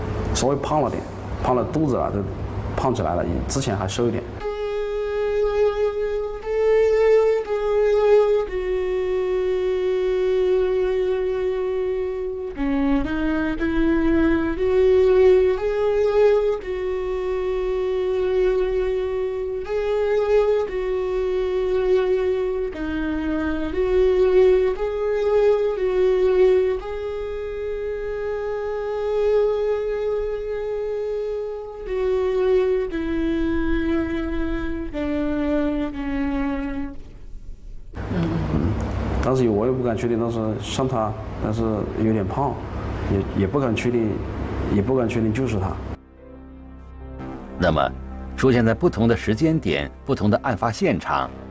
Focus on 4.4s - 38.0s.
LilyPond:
\new Staff \with { instrumentName = "viola" } { \time 4/4 \tempo 4 = 59 gis'2 a'4 gis'4 | fis'1 | cis'8 dis'8 e'4 fis'4 gis'4 | fis'2. gis'4 |
fis'2 dis'4 fis'4 | gis'4 fis'4 gis'2~ | gis'2. fis'4 | e'2 d'4 cis'4 | }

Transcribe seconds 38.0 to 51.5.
嗯嗯，当时我也不敢确定，当时像他，但是有点胖，也也不敢确定。也不敢确定就是他。那么，出现在不同的时间点、不同的案发现场，